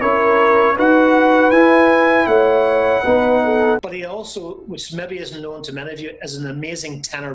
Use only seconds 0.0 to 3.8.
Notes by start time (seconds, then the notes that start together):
0.00 C#4 E4 A#4 C#5
0.75 D#4 F#4 B4 F#5
1.50 E4 G#5
2.26 A3 C#5 F#5
3.02 B3 D#4 B4
3.44 A4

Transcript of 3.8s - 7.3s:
But he also, which maybe isn't known to many of you, has an amazing tenor